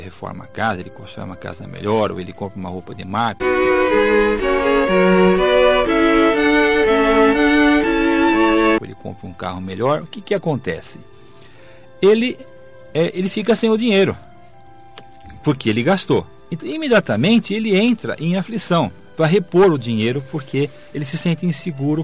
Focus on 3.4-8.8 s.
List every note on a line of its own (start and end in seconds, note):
3.40 3.63 B3
3.40 4.39 D#4
3.40 3.89 F#4
3.40 4.39 B4
3.65 3.90 A#3
3.89 4.38 G#3
3.89 4.38 G#4
4.38 4.87 A#3
4.38 4.87 C#4
4.38 4.62 F#4
4.38 5.37 C#5
4.62 4.87 G#4
4.87 5.36 F#3
4.87 5.85 F#4
4.87 5.37 A#4
5.36 5.85 B3
5.36 5.85 B4
5.36 5.87 D5
5.85 6.33 C#4
5.85 6.34 E4
5.85 8.31 A4
5.85 6.36 E5
6.33 6.82 D4
6.33 6.85 D4
6.33 6.86 F#5
6.85 7.32 A3
6.85 7.36 C#4
6.85 7.34 E5
7.32 7.81 D4
7.32 7.84 D4
7.32 7.83 F#5
7.83 8.32 C#4
7.83 8.78 E4
7.83 8.78 A5
8.32 8.78 A3
8.32 8.78 C#5